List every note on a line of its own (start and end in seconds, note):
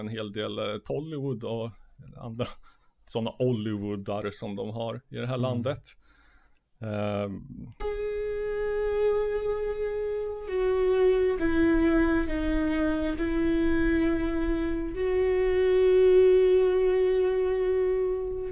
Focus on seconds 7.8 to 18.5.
7.80 10.47 G#4
10.47 11.37 F#4
11.39 12.27 E4
12.27 13.16 D#4
13.17 14.94 E4
14.94 18.51 F#4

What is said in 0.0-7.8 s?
en hel del eh, Tollywood och andra sådana Hollywoodar som de har i det här landet. Eh,